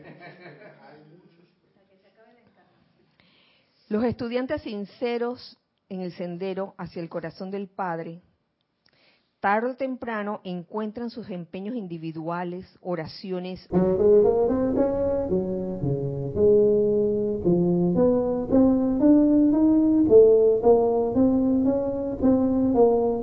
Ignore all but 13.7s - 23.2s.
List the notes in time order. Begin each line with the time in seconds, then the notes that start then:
13.72 F#3
13.98 G#3
14.24 A#3
14.48 C4
14.76 C#4
15.29 F#3
15.82 C#3
16.35 G#3
17.44 F3
17.95 B3
18.51 C4
19.00 D4
19.52 D#4
20.09 A3
20.62 A#3
21.14 C4
21.64 C#4
22.22 C4
22.74 A#3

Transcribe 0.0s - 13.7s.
Los estudiantes sinceros en el sendero hacia el corazón del Padre, tarde o temprano encuentran sus empeños individuales, oraciones,